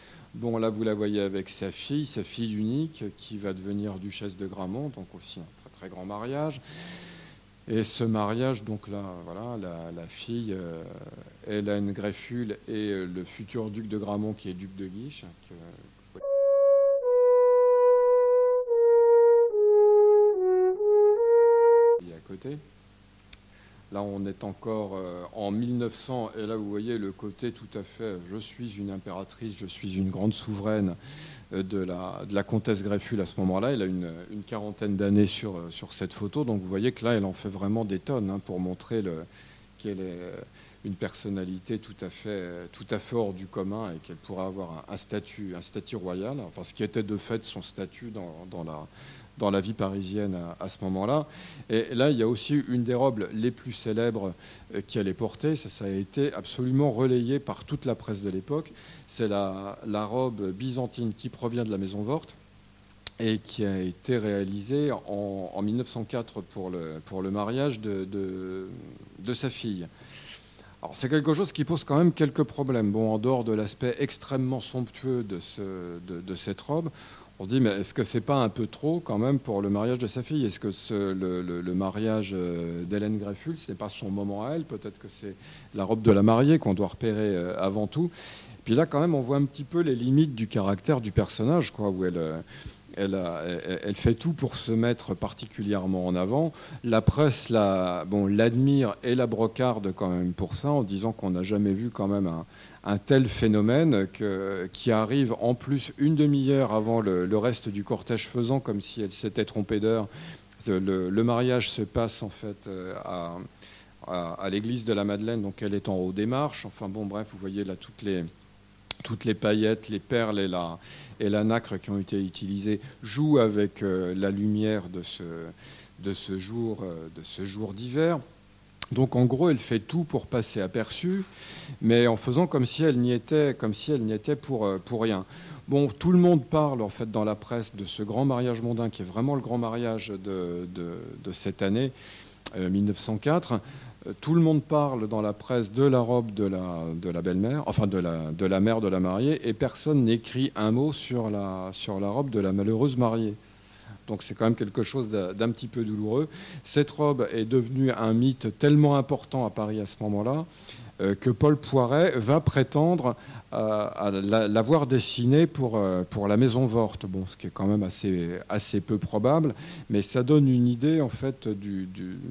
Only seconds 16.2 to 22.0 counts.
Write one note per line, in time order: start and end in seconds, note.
16.20 17.01 C#5
17.01 18.66 B4
18.66 19.50 A#4
19.50 20.33 G#4
20.33 20.75 F#4
20.75 21.16 G#4
21.16 21.99 A#4